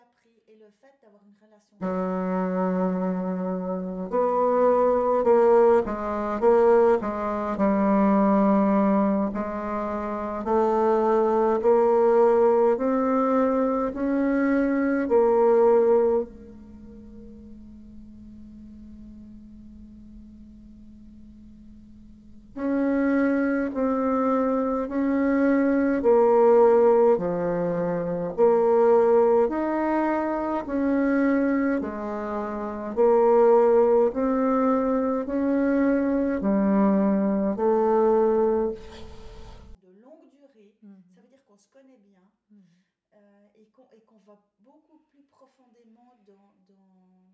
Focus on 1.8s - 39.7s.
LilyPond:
\new Staff \with { instrumentName = "bassoon" } { \time 4/4 \tempo 4 = 52 fis2 b4 ais8 gis8 | ais8 gis8 g4. gis4 a8~ | a8 ais4 c'4 cis'4 ais8~ | ais8 gis2.~ gis8~ |
gis2 cis'4 c'4 | cis'4 ais4 f4 ais4 | dis'4 cis'4 gis4 ais4 | c'4 cis'4 g4 a4 | }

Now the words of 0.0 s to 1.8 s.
appris et le fait d'avoir une relation